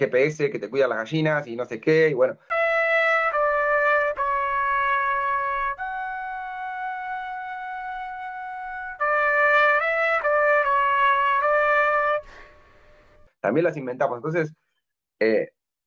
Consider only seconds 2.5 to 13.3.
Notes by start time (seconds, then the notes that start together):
2.50 E5
3.32 D5
4.17 C#5
5.77 F#5
8.99 D5
9.80 E5
10.23 D5
10.64 C#5
11.41 D5